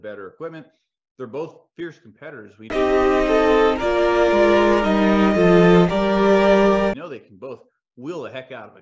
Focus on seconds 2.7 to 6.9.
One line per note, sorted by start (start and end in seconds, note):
2.70 3.78 C4
2.70 3.78 D#4
2.70 3.26 G4
2.70 3.75 D#5
3.27 3.76 A4
3.76 4.31 A#3
3.76 4.82 F4
3.76 5.34 A#4
3.76 4.83 D5
4.31 4.83 G#3
4.82 5.35 G3
4.82 5.34 D#4
4.82 5.88 D#5
5.34 5.88 F3
5.34 5.88 F4
5.34 5.87 A4
5.88 6.93 G3
5.88 6.93 G4
5.88 6.93 A#4
5.88 6.93 D5